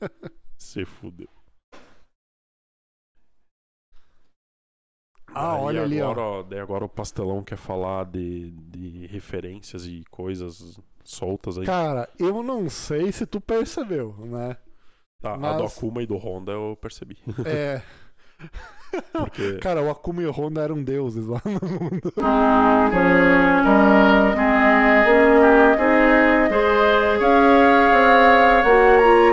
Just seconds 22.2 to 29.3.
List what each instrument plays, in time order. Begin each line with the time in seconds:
22.20 bassoon G#3, clarinet C4, oboe D#4, flute G#4
22.90 bassoon F3, clarinet C#4, oboe G#4, flute C#5
23.63 bassoon G3, oboe A#4, flute D#5
24.33 bassoon G#3, clarinet C4, oboe G#4
25.04 bassoon A#3, clarinet C#4
25.41 oboe G4
25.77 bassoon C4, clarinet D#4, oboe G#4
26.49 bassoon G#3, clarinet G#4, oboe C5
27.19 bassoon C#4, oboe C#5, flute F5
27.92 bassoon C4
28.62 bassoon A#3, clarinet F#4, flute F#5
28.97 clarinet F4, flute A#5